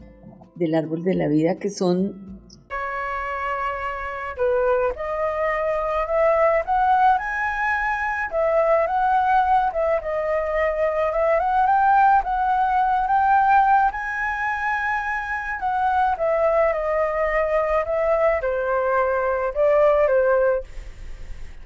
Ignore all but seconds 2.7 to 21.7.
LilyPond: \new Staff \with { instrumentName = "flute" } { \time 4/4 \tempo 4 = 107 cis''2. b'4 | dis''2 e''4 fis''4 | gis''2 e''4 fis''4~ | fis''8 e''8 dis''2 e''8 fis''8 |
g''4 fis''4. g''4. | gis''2. fis''4 | e''4 dis''2 e''4 | c''2 d''4 c''4 | }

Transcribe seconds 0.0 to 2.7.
del árbol de la vida que son